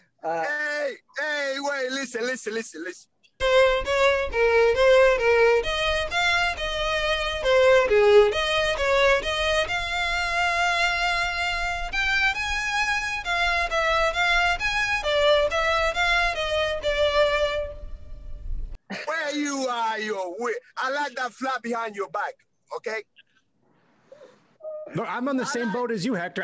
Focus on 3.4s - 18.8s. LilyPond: \new Staff \with { instrumentName = "violin" } { \time 4/4 \tempo 4 = 134 c''4 cis''4 ais'4 c''4 | ais'4 dis''4 f''4 dis''4~ | dis''4 c''4 gis'4 dis''4 | cis''4 dis''4 f''2~ |
f''2. g''4 | gis''2 f''4 e''4 | f''4 gis''4 d''4 e''4 | f''4 dis''4 d''2 | }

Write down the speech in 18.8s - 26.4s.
Where you are, your way. I like that flap behind your back, okay? No, I'm on the same boat as you, Hector.